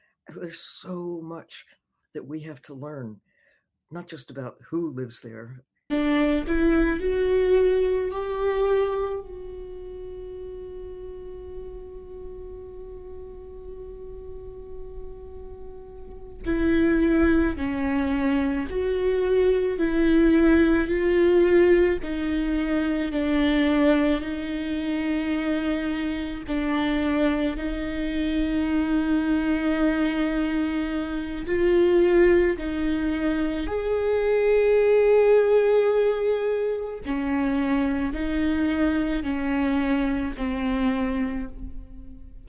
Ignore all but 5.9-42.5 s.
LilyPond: \new Staff \with { instrumentName = "viola" } { \time 4/4 \tempo 4 = 54 d'8 e'8 fis'4 g'4 fis'4~ | fis'1~ | fis'4. e'4 cis'4 fis'8~ | fis'8 e'4 f'4 dis'4 d'8~ |
d'8 dis'2 d'4 dis'8~ | dis'2. f'4 | dis'4 gis'2. | cis'4 dis'4 cis'4 c'4 | }